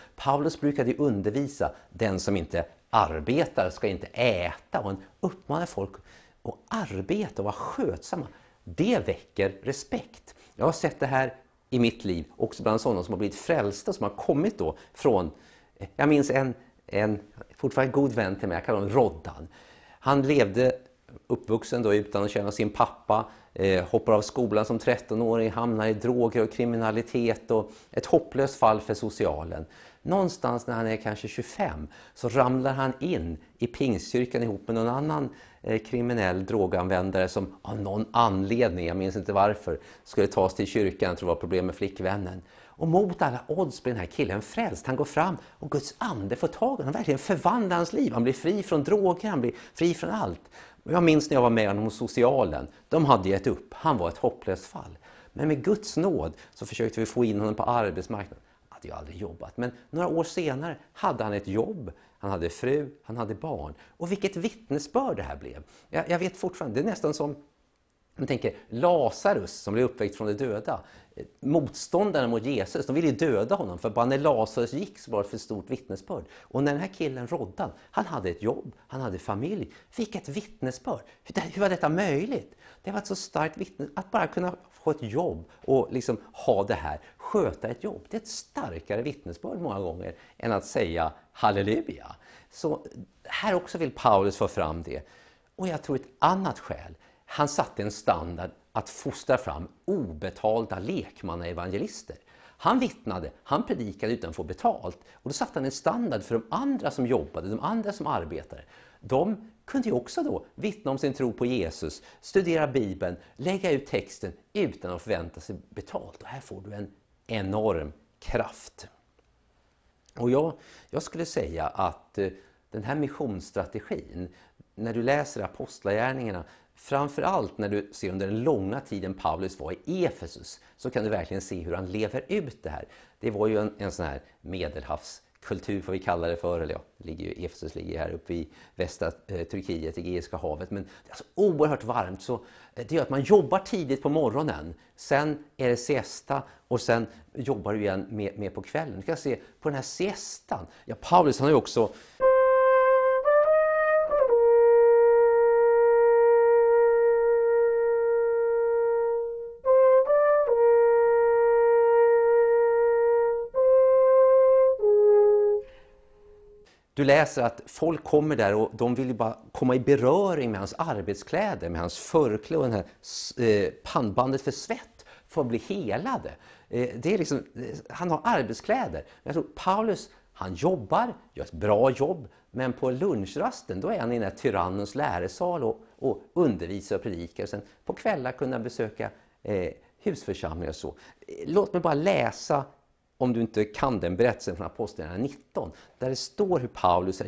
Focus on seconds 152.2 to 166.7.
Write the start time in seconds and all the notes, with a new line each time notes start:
152.20 C5
153.24 D5
153.45 D#5
154.10 D5
154.19 C5
154.28 A#4
159.64 C5
160.06 D5
160.47 A#4
163.54 C5
164.79 G#4